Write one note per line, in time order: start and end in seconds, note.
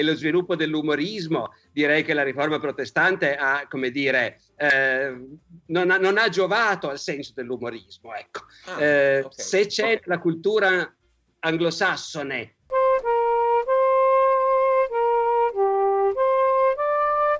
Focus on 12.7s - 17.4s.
12.70 13.01 C5
13.02 13.65 A#4
13.65 14.89 C5
14.89 15.51 A#4
15.51 16.14 G4
16.14 16.76 C5
16.76 17.38 D5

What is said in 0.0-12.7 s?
lo sviluppo dell'umorismo, direi che la riforma protestante ha, come dire, eh, non, ha, non, ha, giovato al senso dell'umorismo. Ecco. Ah, eh, okay. Se c'è okay. la cultura anglosassone